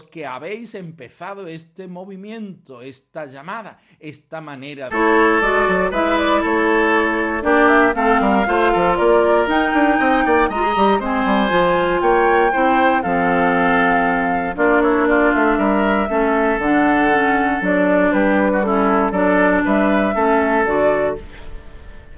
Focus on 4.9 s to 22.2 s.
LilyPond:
<<
  \new Staff \with { instrumentName = "flute" } { \time 4/4 \tempo 4 = 118 cis''4 d''4 e''8 d''8 cis''4~ | cis''4 d''8 e''8 f''2 | d''4 g''2 ais''4 | gis''2 g''2 |
f''2. d''8 cis''8 | d''8 e''2~ e''8 fis''4~ | fis''4 d''4 b'4 a'4 | d''4 e''2 d''4 | }
  \new Staff \with { instrumentName = "oboe" } { \time 4/4 a'2 b'4 a'4~ | a'4 g'4 a'8 ais'8 c''8 a'8 | ais'2 dis''8 d''8 dis''4 | c''2 cis''4 c''4 |
a'2. f'8 e'8 | f'4 ais'4 a'2~ | a'2 g'8. fis'16 e'4 | a'4 b'4 a'2 | }
  \new Staff \with { instrumentName = "clarinet" } { \time 4/4 e'4 fis'4 e'2~ | e'4 d'4 c'4 f'4~ | f'4 dis'2 f'16 gis'16 g'8 | c'4 f'2 e'4 |
c'2. d'4~ | d'2 cis'4 d'4 | cis'4 d'2 cis'4 | d'2 cis'4 fis'4 | }
  \new Staff \with { instrumentName = "bassoon" } { \time 4/4 a4 gis8 fis8 gis4 a4~ | a4 ais4 a8 g8 a8 f8 | ais4 dis'8 d'8 c'8 ais8 gis8 g8 | gis8 g8 f4 ais4 c'4 |
f2. ais4~ | ais8 a8 g4 a4 d4~ | d4 fis4 g2 | fis4 g4 a4 d4 | }
>>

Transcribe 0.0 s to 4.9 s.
que habéis empezado este movimiento, esta llamada, esta manera